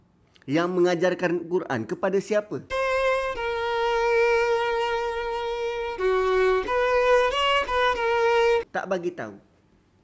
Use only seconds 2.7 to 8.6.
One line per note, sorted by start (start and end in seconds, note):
2.70 3.35 C5
3.35 5.98 A#4
5.98 6.64 F#4
6.66 7.30 B4
7.30 7.63 C#5
7.67 7.95 B4
7.95 8.61 A#4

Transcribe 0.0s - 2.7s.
Yang mengajarkan Quran kepada siapa?